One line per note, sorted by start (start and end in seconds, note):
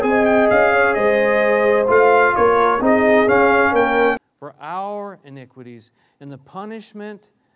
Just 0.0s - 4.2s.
0.00 0.48 C4
0.00 1.85 G#4
0.00 0.25 G#5
0.08 0.72 D#5
0.25 0.48 G5
0.50 0.96 C#4
0.50 0.94 F5
0.72 0.95 C#5
0.94 1.88 G#3
0.94 2.34 C5
0.94 1.86 D#5
1.87 2.34 A3
1.87 2.79 F4
1.87 2.35 F5
2.35 2.80 A#3
2.35 2.81 A#4
2.35 2.81 C#5
2.80 3.26 C4
2.80 3.26 D#4
2.80 3.70 G#4
2.80 3.28 D#5
3.26 4.17 C#4
3.26 3.72 C#4
3.26 3.74 F5
3.70 4.17 A#3
3.70 4.16 A#4
3.70 4.17 G5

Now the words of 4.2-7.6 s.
for our iniquities, and the punishment